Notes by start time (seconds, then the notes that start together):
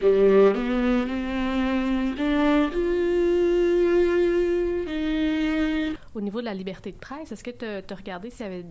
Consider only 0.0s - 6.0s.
0.01 G3
0.54 B3
1.07 C4
2.17 D4
2.72 F4
4.86 D#4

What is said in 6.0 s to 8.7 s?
au niveau de la liberté de presse, est-ce que tu as regardé s'il y avait